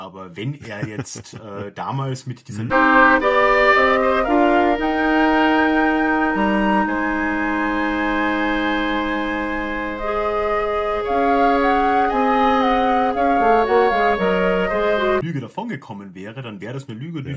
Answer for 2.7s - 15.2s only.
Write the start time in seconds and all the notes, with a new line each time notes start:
2.70 C4 D#4 G4 C5
3.20 B3 G4 D5
3.74 C4 D#5
4.02 C5
4.23 D4 F4 A#4 F5
4.76 D#4 G5
6.34 G3 A#5
6.86 G#3 C5 G#5
9.97 G#4 D#5
11.03 C#4 C#5 F5
11.61 F#5
12.08 C4 D#5 G#5
12.60 F#5
13.13 C#4 C#5 F5
13.39 A3
13.63 A#3 F#4 F#5
13.89 G#3 G#4 F5
14.17 F#3 A#4 D#5
14.68 G#3 G#4 C5
14.97 F#4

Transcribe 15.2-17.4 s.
Lüge davongekommen wäre, dann wäre das eine Lüge, die ja.